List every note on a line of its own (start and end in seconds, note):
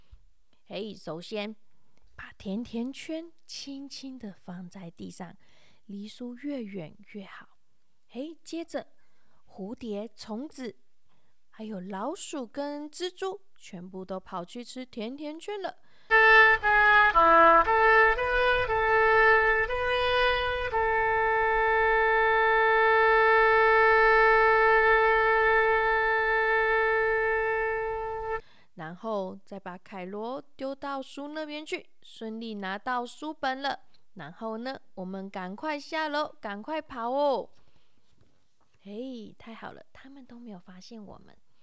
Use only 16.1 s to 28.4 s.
16.10 16.57 A4
16.62 17.13 G#4
17.13 17.65 E4
17.65 18.17 A4
18.17 18.68 B4
18.68 19.68 A4
19.68 20.71 B4
20.72 28.40 A4